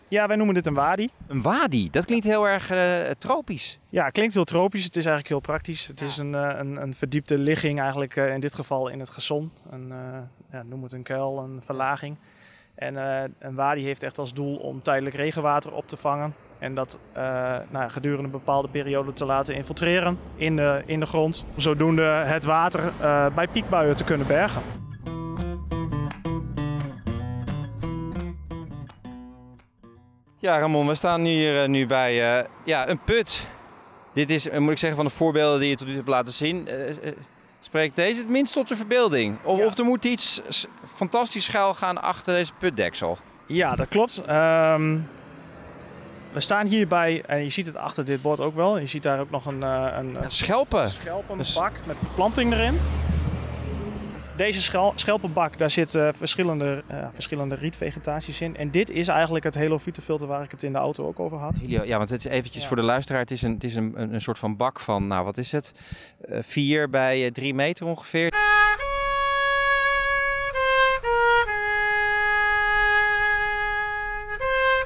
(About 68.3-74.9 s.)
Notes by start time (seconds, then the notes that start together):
68.32 G#4
68.78 C#5
70.53 C5
71.03 A#4
71.46 G#4
74.39 C5